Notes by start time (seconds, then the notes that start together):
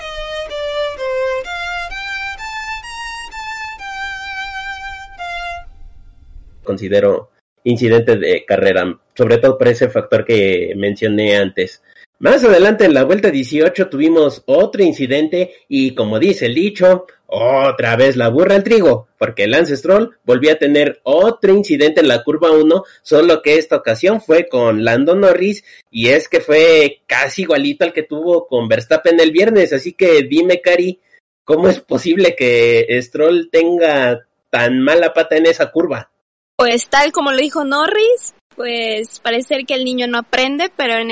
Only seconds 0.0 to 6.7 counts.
0.00 D#5
0.49 D5
0.97 C5
1.44 F5
1.90 G5
2.38 A5
2.82 A#5
3.31 A5
3.78 G5
5.17 F5